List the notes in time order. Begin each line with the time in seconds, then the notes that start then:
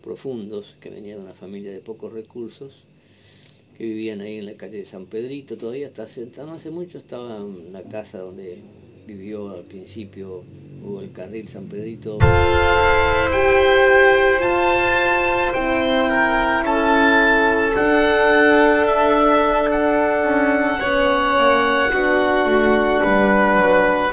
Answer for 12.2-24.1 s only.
12.20 F4 A4 C5 F5
12.75 E4
13.31 G4 G5
14.39 F4 A5
15.53 C4 E4 G5
16.08 A#4
16.63 C#4 A4 A5
17.74 D4 F#5
18.86 E5
19.71 F#5
20.23 C#4
20.79 B3 C#4 C#5
21.38 A#3
21.91 B3 D4 F#4
22.45 A3
23.03 G3 B4
23.57 F#3